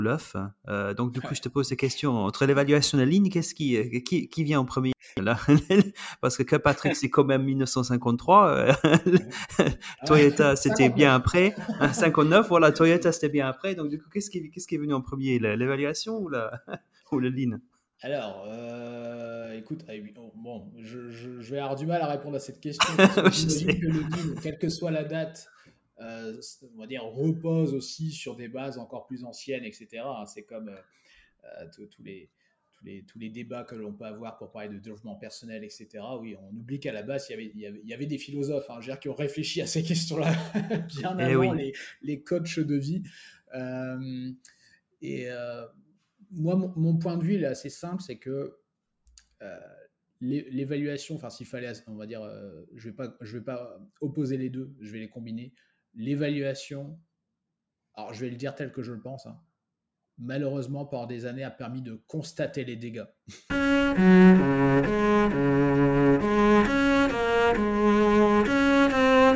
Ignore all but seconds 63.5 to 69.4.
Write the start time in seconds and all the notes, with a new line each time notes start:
63.50 C#4
63.96 F#3
64.38 C#3
64.86 G#3
65.32 C#3
66.20 G#3
66.66 C#4
67.10 A#3
67.55 G#3
68.46 C#4
68.91 C4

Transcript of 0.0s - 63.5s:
l'œuf. Euh, donc, du coup, je te pose ces questions. Entre l'évaluation et la ligne, qu'est-ce qui, qui, qui, vient en premier là? Parce que Patrick, c'est quand même 1953. Toyota, c'était bien après. 59, voilà, Toyota, c'était bien après. Donc, du coup, qu'est-ce qui, qu'est-ce qui est venu en premier L'évaluation ou la, ou la ligne? Alors, euh, écoute, ah bon, je, vais avoir du mal à répondre à cette question. quelle que soit la date, euh, on va dire, repose aussi sur des bases encore plus anciennes, etc. Hein. C'est comme euh, tous, les, tous, les, tous les débats que l'on peut avoir pour parler de développement personnel, etc. Oui, on oublie qu'à la base, il y avait, il y avait, des philosophes hein, qui ont réfléchi à ces questions-là bien eh avant les, les coachs de vie. et moi, mon, point de vue est assez simple, c'est que euh, l'évaluation, enfin s'il fallait, on va dire, euh, je ne vais, pas, je vais pas opposer les deux, je vais les combiner. L'évaluation, alors je vais le dire tel que je le pense, hein, malheureusement, pendant des années, a permis de constater les dégâts.